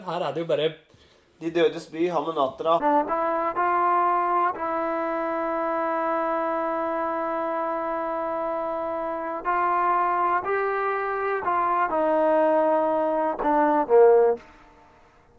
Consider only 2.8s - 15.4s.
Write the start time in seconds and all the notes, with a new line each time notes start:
2.80 D4
3.08 E4
3.56 F4
4.55 E4
9.44 F4
10.44 G4
11.44 F4
11.89 D#4
13.42 D4
13.87 A#3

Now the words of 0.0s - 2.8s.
men her er det jo bare De dødes by, Hamunatra,